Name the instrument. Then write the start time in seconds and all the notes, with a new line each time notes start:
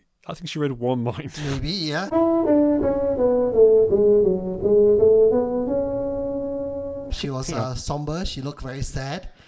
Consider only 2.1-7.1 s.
tuba
2.11 E4
2.45 D4
2.81 C#4
3.17 B3
3.53 A3
3.90 G#3
4.23 F#3
4.62 G#3
4.98 A3
5.31 B3
5.66 C#4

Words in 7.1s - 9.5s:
She was uh, somber. She looked very sad.